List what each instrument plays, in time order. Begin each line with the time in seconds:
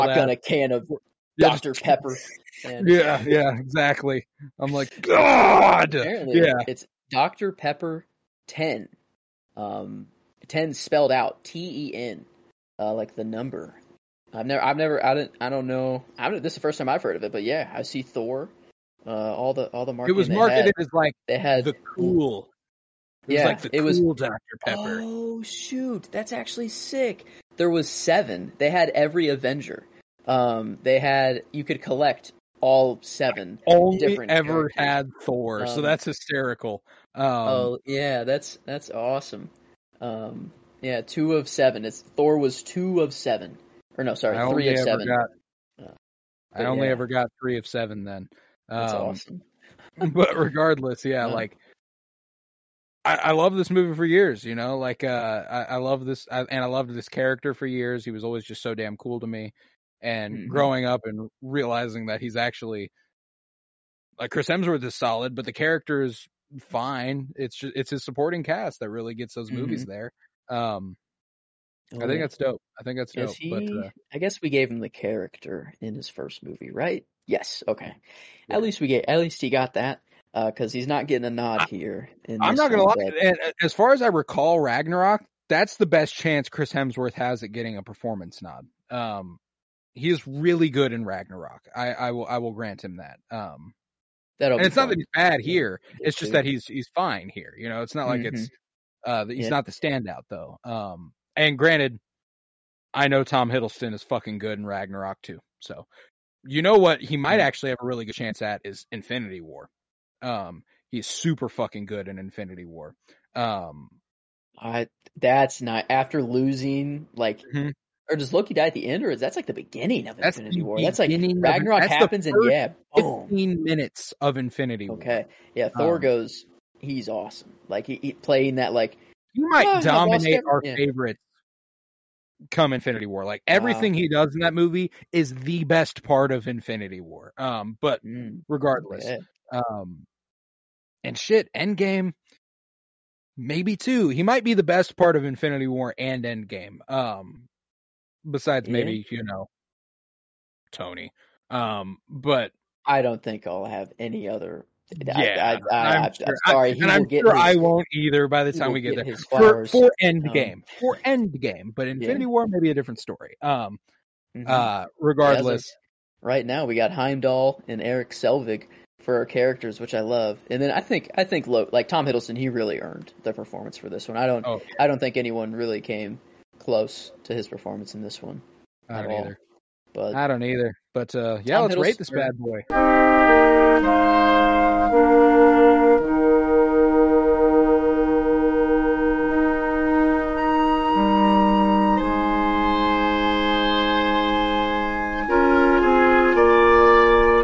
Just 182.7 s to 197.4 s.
182.70 bassoon C4, clarinet D#4, oboe G4, flute D#5
183.26 bassoon A#3
183.81 bassoon G#3, oboe C5, flute F5
184.89 bassoon A#3, clarinet D4, oboe A#4
185.98 bassoon D#3, clarinet D#4, flute G5
189.28 bassoon D#4
190.35 flute A#5
190.95 bassoon G3
191.96 bassoon G#3, oboe C5, flute G#5
195.27 bassoon C#4, clarinet F4, oboe A#4
195.81 bassoon C4, oboe G#4
196.34 bassoon A#3, oboe D5